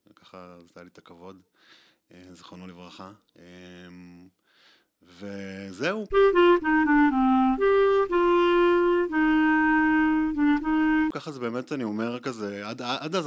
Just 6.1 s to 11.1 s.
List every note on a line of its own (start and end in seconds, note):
6.11 6.32 G4
6.32 6.57 F4
6.61 6.85 D#4
6.85 7.10 D4
7.10 7.57 C4
7.57 8.07 G4
8.09 9.08 F4
9.08 10.33 D#4
10.34 10.59 D4
10.60 11.10 D#4